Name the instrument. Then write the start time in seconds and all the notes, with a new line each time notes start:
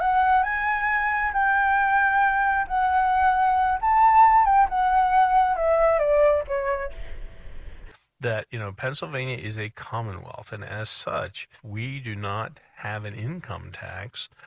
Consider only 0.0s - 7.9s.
flute
0.00 F#5
0.43 G#5
1.33 G5
2.67 F#5
3.81 A5
4.45 G5
4.69 F#5
5.56 E5
5.99 D5
6.47 C#5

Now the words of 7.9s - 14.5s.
that you know Pennsylvania is a commonwealth, and as such, we do not have an income tax